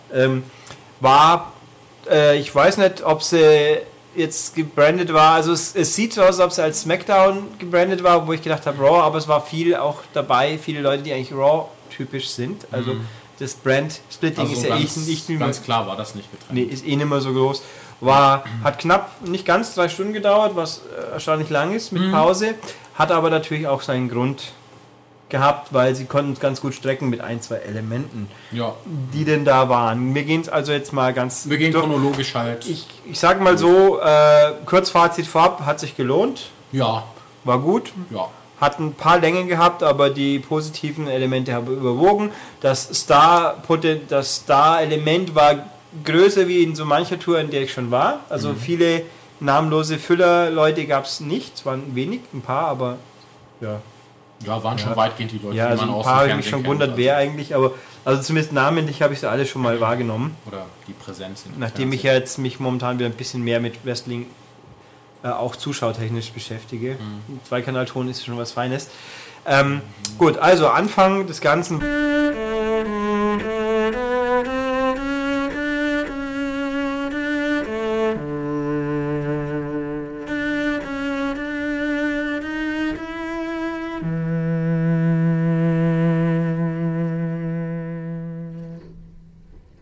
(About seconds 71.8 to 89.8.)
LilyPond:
\new Staff \with { instrumentName = "cello" } { \time 4/4 \tempo 4 = 113 d'4 a4 gis4 a4 | b4 c'4 cis'4 d'4 | cis'2 d'4 a4 | d1 |
d'4 cis'4 d'2 | dis'4 e'2 e4~ | e1~ | e1 | }